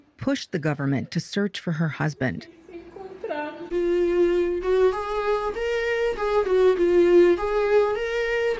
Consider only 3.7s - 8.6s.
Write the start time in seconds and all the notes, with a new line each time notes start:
3.71 F4
4.62 F#4
4.92 G#4
5.55 A#4
6.16 G#4
6.46 F#4
6.76 F4
7.37 G#4
7.95 A#4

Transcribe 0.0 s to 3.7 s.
pushed the government to search for her husband.